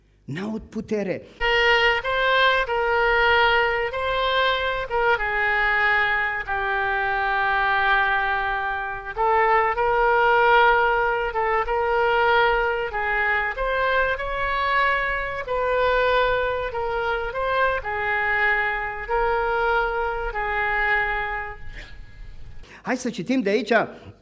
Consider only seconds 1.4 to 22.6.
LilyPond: \new Staff \with { instrumentName = "oboe" } { \time 4/4 \tempo 4 = 95 ais'4 c''4 ais'2 | c''4. ais'8 gis'2 | g'1~ | g'16 a'4 ais'2~ ais'8 a'16~ |
a'16 ais'2 gis'4 c''8.~ | c''16 cis''2 b'4.~ b'16~ | b'16 ais'4 c''8. gis'2 | ais'2 gis'2 | }